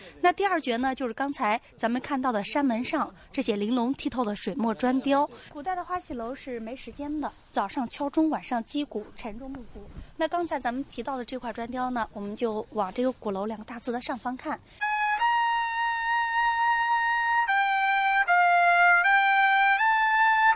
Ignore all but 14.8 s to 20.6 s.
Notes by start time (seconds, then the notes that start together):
14.80 G#5
15.19 A#5
17.47 G5
18.27 F5
19.03 G5
19.78 A5